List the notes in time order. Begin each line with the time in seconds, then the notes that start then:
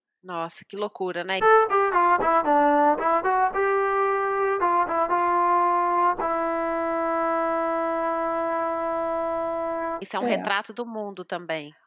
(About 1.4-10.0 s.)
1.40 A4
1.70 G4
1.93 F4
2.21 E4
2.44 D4
2.99 E4
3.24 F#4
3.54 G4
4.60 F4
4.87 E4
5.09 F4
6.20 E4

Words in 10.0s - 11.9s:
Isso é um é. retrato do mundo também.